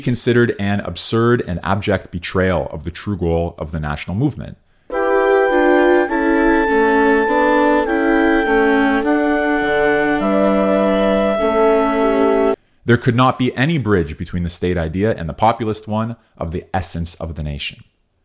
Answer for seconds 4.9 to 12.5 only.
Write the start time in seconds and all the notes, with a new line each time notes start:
4.90 E4 G4 B4 G5
5.50 D4 F4
6.07 C#4 E4 A4 A5
6.67 A3 C#4
7.26 B3 D4
7.85 C#4 E4 G5
8.44 A3 C#4
9.02 D4 F#5
9.61 D3
10.19 G3 B4 E5
11.37 A3 C#4 A4
12.00 G4